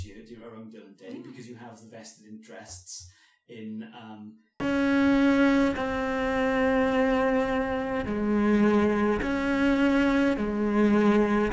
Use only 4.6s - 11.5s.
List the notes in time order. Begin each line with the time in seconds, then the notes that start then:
4.60 C#4
5.76 C4
8.05 G#3
9.22 C#4
10.36 G#3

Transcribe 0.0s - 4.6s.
year, around Dylan Day, Yeah. because you have the vested interests in um,